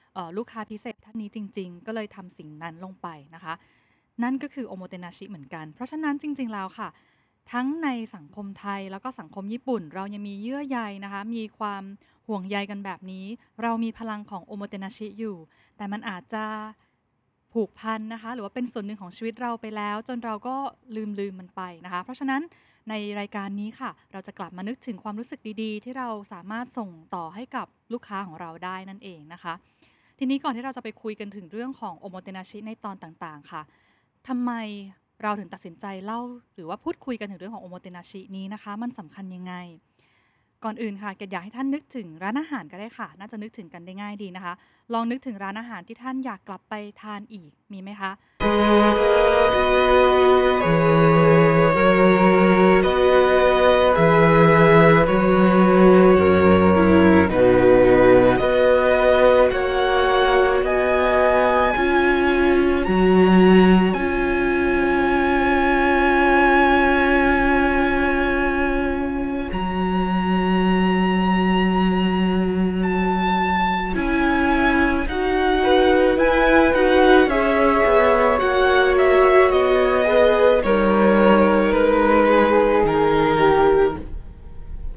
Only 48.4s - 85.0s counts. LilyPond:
<<
  \new Staff \with { instrumentName = "violin" } { \time 4/4 \tempo 4 = 54 dis''2 cis''2 | dis''4 e''4 cis''2 | b'4 dis''4 fis''4 gis''4~ | gis''4 ais''4 gis''2~ |
gis''2. ais''4~ | ais''2 a''4 gis''4 | fis''4 gis''8 fis''8 e''4 fis''8 e''8 | dis''4 cis''4 b'4 ais'4 | }
  \new Staff \with { instrumentName = "flute" } { \time 4/4 b'2. ais'4 | b'2. ais'4 | fis'4 b'4 cis''4 dis''4 | cis''1~ |
cis''1~ | cis''1~ | cis''8 b'4. cis''2~ | cis''8 b'8 ais'4. gis'4 g'8 | }
  \new Staff \with { instrumentName = "viola" } { \time 4/4 gis'4 fis'4 gis'4 fis'4~ | fis'4 gis'4 fis'4. e'8 | dis'4 fis'2. | f'4 fis'4 f'2~ |
f'2. fis'4~ | fis'2. e'4 | fis'4 e'8 fis'8 gis'4 fis'4~ | fis'8 gis'8 dis'2. | }
  \new Staff \with { instrumentName = "cello" } { \time 4/4 gis8 ais8 b4 e4 fis4 | b4 e4 fis4 fis,4 | b,4 b4 ais4 b4 | cis'4 fis4 cis'2~ |
cis'2. fis4~ | fis2. cis'4 | dis'4 e'8 dis'8 cis'8 b8 ais4 | b4 g4 gis4 dis4 | }
>>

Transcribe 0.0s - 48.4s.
ลูกค้าพิเศษท่านนี้จริง ๆ ก็เลยทำสิ่งนั้นลงไปนะคะนั่นก็คือโอโมเตนาชิเหมือนกัน เพราะฉะนั้นจริง ๆ แล้วค่ะทั้งในสังคมไทยแล้วก็สังคมญี่ปุ่น เรายังมีเยื่อใยนะคะ มีความห่วงใยกันแบบนี้เรามีพลังของโอโมเตนาชิอยู่แต่มันอาจจะผูกพันนะคะ หรือว่าเป็นส่วนหนึ่งของชีวิตเราไปแล้ว จนเราก็ลืมลืมมันไปนะคะ เพราะฉะนั้นในรายการนี้ค่ะ เราจะกลับมานึกถึงความรู้สึกดีๆ ที่เราสามารถส่งต่อให้กับลูกค้าของเราได้นั่นเองนะคะทีนี้ก่อนที่เราจะไปคุยกันถึงเรื่องของโอโมเตนาชิในตอนต่างๆ ค่ะทำไมเราถึงตัดสินใจเล่าหรือว่าพูดคุยกันถึงเรื่องของโอโมเตนาชินี้นะคะ มันสำคัญยังไงก่อนอื่นค่ะเกดอยากให้ท่านนึกถึงร้านอาหารก็ได้ค่ะ น่าจะนึกถึงกันได้ง่ายดีนะคะลองนึกถึงร้านอาหารที่ท่านอยากกลับไปทานอีกมีไหมคะ